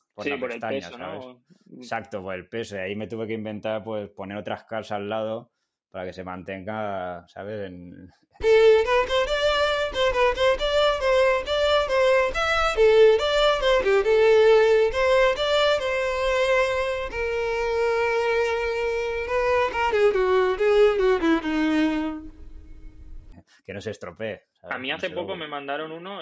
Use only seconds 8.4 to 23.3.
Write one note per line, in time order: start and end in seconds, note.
8.42 8.84 A4
8.84 9.06 B4
9.08 9.27 C5
9.27 9.92 D5
9.94 10.13 C5
10.13 10.34 B4
10.35 10.57 C5
10.59 10.99 D5
10.99 11.43 C5
11.46 11.88 D5
11.88 12.31 C5
12.34 12.76 E5
12.76 13.18 A4
13.18 13.61 D5
13.61 13.82 C5
13.83 14.04 G4
14.04 14.91 A4
14.92 15.35 C5
15.36 15.79 D5
15.79 17.09 C5
17.10 19.27 A#4
19.27 19.70 B4
19.72 19.92 A#4
19.92 20.14 G#4
20.14 20.57 F#4
20.58 20.98 G#4
20.98 21.20 F#4
21.20 21.41 E4
21.41 22.28 D#4